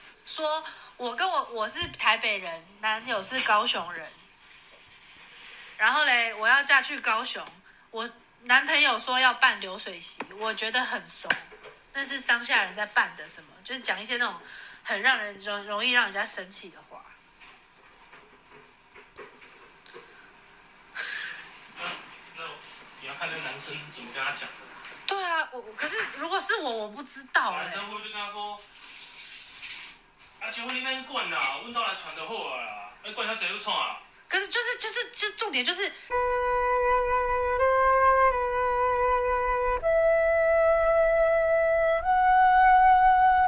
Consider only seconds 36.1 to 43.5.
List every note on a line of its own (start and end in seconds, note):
36.10 37.58 B4
37.58 38.31 C5
38.31 39.79 B4
39.82 42.02 E5
42.02 43.47 F#5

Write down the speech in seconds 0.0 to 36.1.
说我跟我我是台北人，男友是高雄人，然后嘞我要嫁去高雄，我男朋友说要办流水席，我觉得很怂，那是乡下人在办的什么，就是讲一些那种很让人容容易让人家生气的话。你要看那个男生怎么跟他讲的。对啊，我可是如果是我，我不知道哎、欸。男生会就跟他说：“啊，结婚你那管啦，问到来传的货啊，那管他怎样创啊？”可是就是就是就重点就是